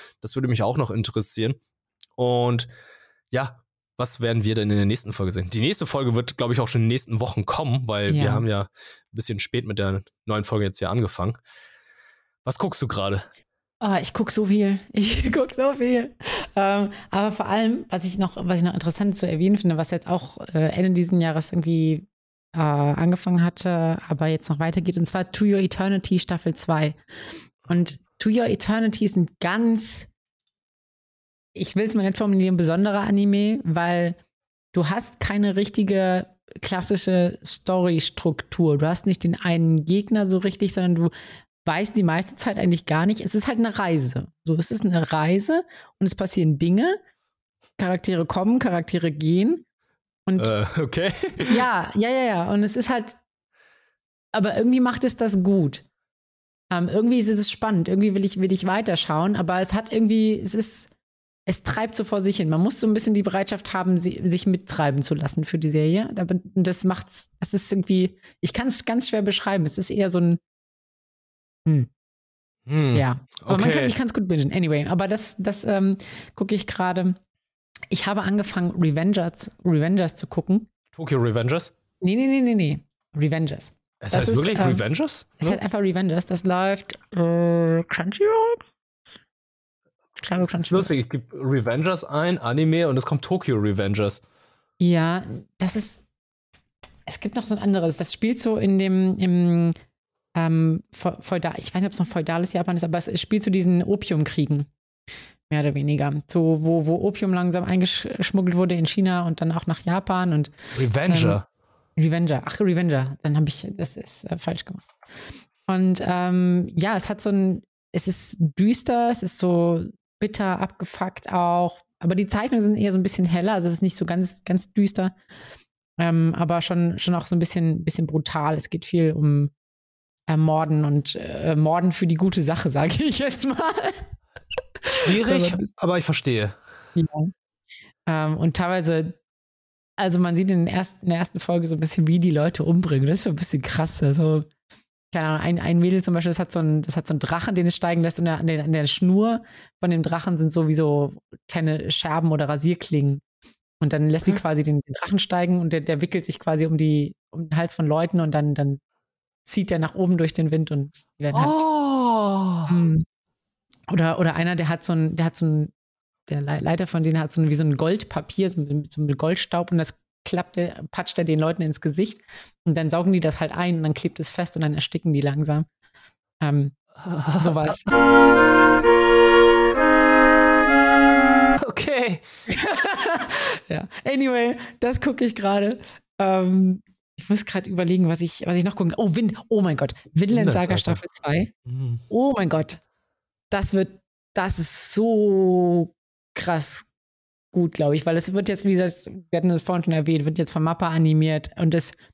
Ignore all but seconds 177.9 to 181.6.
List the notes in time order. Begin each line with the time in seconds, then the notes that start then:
177.90 A#2 C#4 F4 A#4
178.34 D#4 C5
178.81 A#3 F4 A#4 C#5
179.72 C4 D#4 G#4 D#5
180.66 C#4 F5
181.13 C4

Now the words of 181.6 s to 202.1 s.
Okay. ja. Anyway, das gucke ich gerade. Ähm, ich muss gerade überlegen, was ich, was ich noch gucken. Oh, Wind. Oh mein Gott. Vinland Saga Staffel 2. Mhm. Oh mein Gott. Das wird, das ist so krass gut, glaube ich, weil es wird jetzt, wie gesagt, wir hatten das vorhin schon erwähnt, wird jetzt von Mappa animiert und das,